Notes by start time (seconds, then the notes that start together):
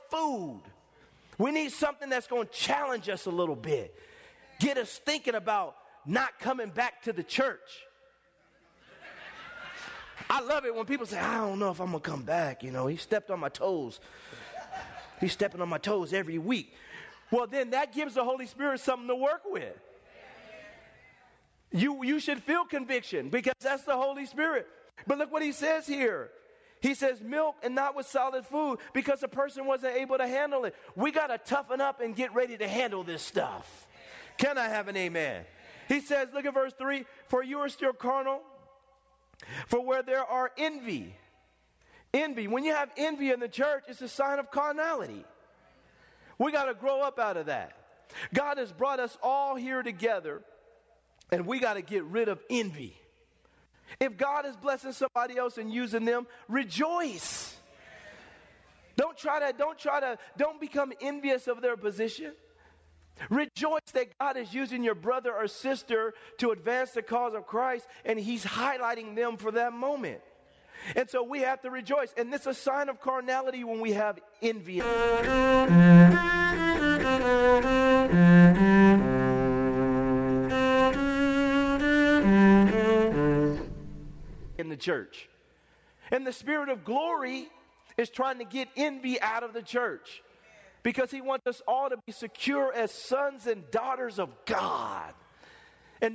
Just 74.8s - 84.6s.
74.80 A#3
75.25 C4
75.68 F3
76.11 F4
76.56 E4
76.78 D4
77.03 C4
77.21 B3
77.62 C4
78.11 F3
78.56 G3
78.98 C3
80.50 C4
80.94 C#4
81.80 D4
82.23 G3
82.71 A3
83.11 D3